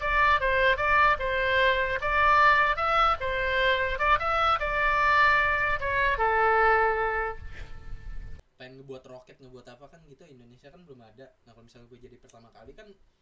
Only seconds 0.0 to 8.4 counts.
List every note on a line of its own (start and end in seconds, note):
0.00 0.40 D5
0.40 0.76 C5
0.76 1.16 D5
1.19 1.99 C5
2.01 2.76 D5
2.76 3.16 E5
3.20 3.98 C5
3.98 4.18 D5
4.19 4.59 E5
4.59 5.79 D5
5.80 6.18 C#5
6.18 7.38 A4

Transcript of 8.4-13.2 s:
pengen ngebuat roket ngebuat apa kan gitu. Indonesia kan belum ada. Nah kalau misalnya gue jadi pertama kali kan